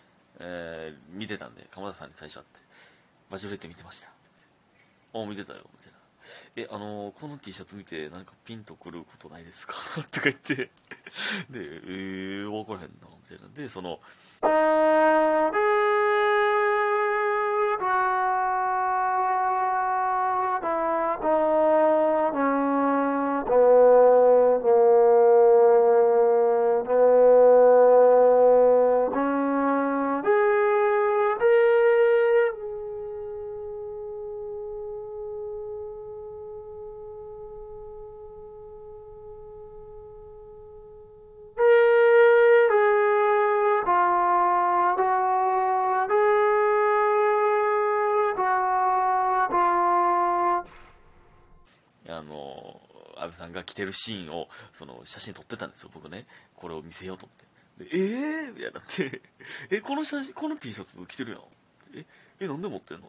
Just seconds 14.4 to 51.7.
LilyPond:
\new Staff \with { instrumentName = "trombone" } { \time 4/4 \tempo 4 = 53 dis'4 gis'2 fis'4~ | fis'4. e'8 dis'4 cis'4 | b4 ais2 b4~ | b4 cis'4 gis'4 ais'4 |
gis'1~ | gis'1 | ais'4 gis'4 f'4 fis'4 | gis'2 fis'4 f'4 | }